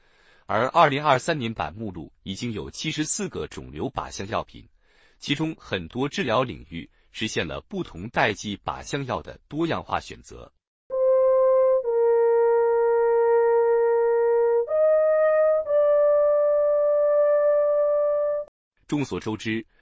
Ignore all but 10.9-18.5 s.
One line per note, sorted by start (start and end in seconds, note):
10.90 11.84 C5
11.84 14.67 A#4
14.67 15.62 D#5
15.65 18.48 D5